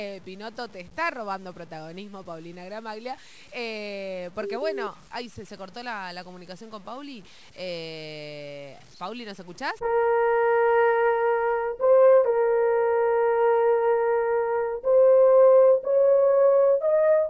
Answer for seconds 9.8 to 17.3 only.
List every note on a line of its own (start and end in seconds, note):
9.81 11.78 A#4
11.79 12.24 C5
12.24 14.83 A#4
14.83 15.82 C5
15.83 16.81 C#5
16.81 17.29 D#5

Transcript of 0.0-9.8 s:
Pinoto te está robando protagonismo, Paulina Gramaglia, eh, porque bueno, ahí se, cortó la, comunicación con Pauli. Eh, Pauli, ¿nos escuchás?